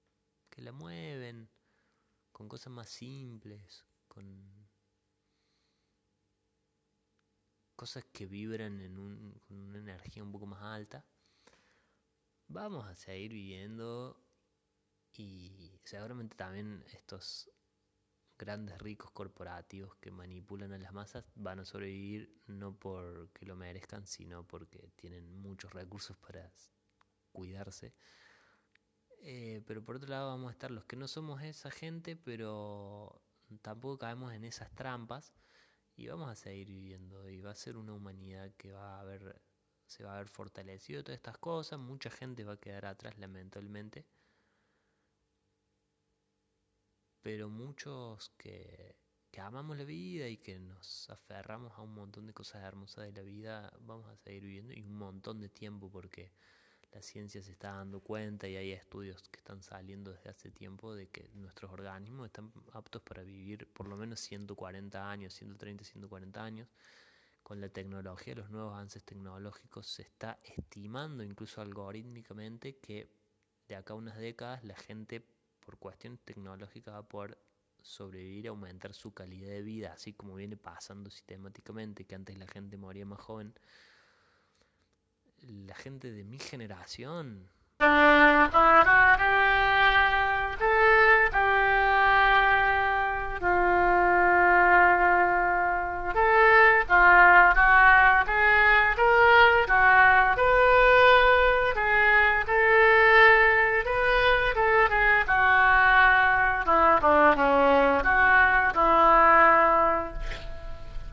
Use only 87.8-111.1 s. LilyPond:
\new Staff \with { instrumentName = "oboe" } { \time 4/4 \tempo 4 = 86 d'4 e'8 fis'8 g'2 | a'4 g'2. | f'1 | a'4 f'4 fis'4 gis'4 |
ais'4 fis'4 b'2 | gis'4 a'2 b'4 | a'8 gis'8 fis'2 e'8 d'8 | cis'4 fis'4 e'2 | }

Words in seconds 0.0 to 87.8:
que la mueven, con cosas más simples, con cosas que vibran en un, con una energía un poco más alta, vamos a seguir viviendo y seguramente también estos grandes ricos corporativos que manipulan a las masas van a sobrevivir no porque lo merezcan, sino porque tienen muchos recursos para cuidarse. Eh, pero por otro lado vamos a estar los que no somos esa gente, pero tampoco caemos en esas trampas y vamos a seguir viviendo y va a ser una humanidad que va a haber se va a ver fortalecido todas estas cosas mucha gente va a quedar atrás lamentablemente. Pero muchos que, que amamos la vida y que nos aferramos a un montón de cosas hermosas de la vida vamos a seguir viviendo y un montón de tiempo porque la ciencia se está dando cuenta y hay estudios que están saliendo desde hace tiempo de que nuestros organismos están aptos para vivir por lo menos 140 años, 130, 140 años. Con la tecnología, los nuevos avances tecnológicos, se está estimando incluso algorítmicamente que de acá a unas décadas la gente por cuestiones tecnológicas va a poder sobrevivir, aumentar su calidad de vida, así como viene pasando sistemáticamente, que antes la gente moría más joven la gente de mi generación,